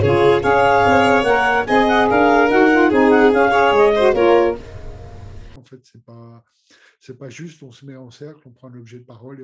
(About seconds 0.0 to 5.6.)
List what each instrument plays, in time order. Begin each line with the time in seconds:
0.00 tuba C#3, saxophone F4, violin G#4, clarinet C#5
0.40 tuba C#4, saxophone G#4, violin C#5, clarinet F5
0.85 tuba C4
1.23 tuba A#3, saxophone A#4, clarinet F#5
1.65 tuba C4, saxophone G#4, violin D#5, clarinet G#5
1.87 clarinet F#5
2.09 tuba D4, violin A#4, clarinet F5
2.49 tuba D#4, saxophone F#4, clarinet F#5
2.70 saxophone F4
2.89 tuba C4, saxophone D#4, violin G#4, clarinet G#5
3.10 clarinet F#5
3.31 saxophone C#4, tuba C#4, clarinet F5
3.50 saxophone G#4, violin C#5
3.71 tuba G#3, clarinet D#5
3.95 saxophone F#4, violin C5
4.13 tuba A#3, saxophone F4, violin A#4, clarinet C#5